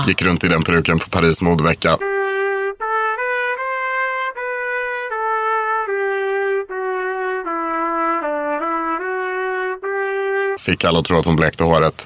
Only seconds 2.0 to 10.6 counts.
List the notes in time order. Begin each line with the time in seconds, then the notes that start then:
2.00 G4
2.80 A4
3.17 B4
3.57 C5
4.35 B4
5.10 A4
5.87 G4
6.69 F#4
7.45 E4
8.22 D4
8.61 E4
9.00 F#4
9.82 G4